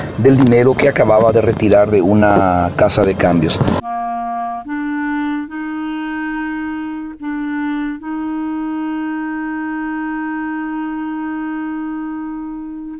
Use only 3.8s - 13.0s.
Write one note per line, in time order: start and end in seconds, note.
3.80 4.63 A#3
4.64 5.47 D4
5.47 7.14 D#4
7.20 7.98 D4
7.98 12.98 D#4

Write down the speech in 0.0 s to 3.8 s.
del dinero que acababa de retirar de una casa de cambios.